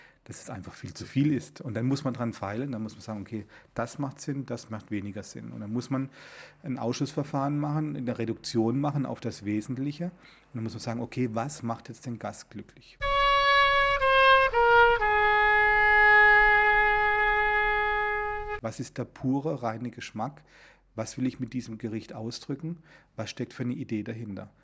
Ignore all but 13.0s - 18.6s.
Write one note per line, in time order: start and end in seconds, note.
13.01 14.00 C#5
14.00 14.49 C5
14.52 14.99 A#4
14.99 18.59 G#4